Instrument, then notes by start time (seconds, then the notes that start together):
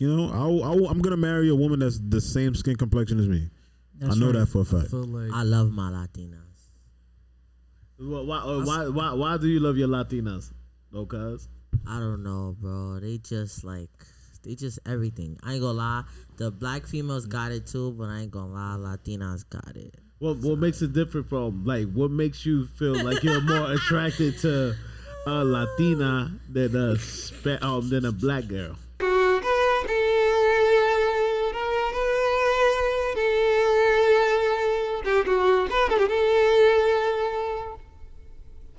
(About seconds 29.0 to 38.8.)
violin
29.00 F#4
29.42 B4
29.87 A4
31.52 A#4
31.92 B4
33.14 A4
35.04 G4
35.26 F#4
35.70 B4
35.89 A4
35.98 G4
36.08 A4